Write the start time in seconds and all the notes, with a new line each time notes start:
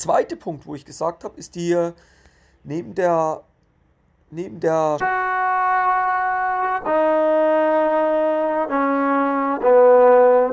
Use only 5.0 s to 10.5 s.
5.00 F#4
6.85 D#4
8.68 C#4
9.62 B3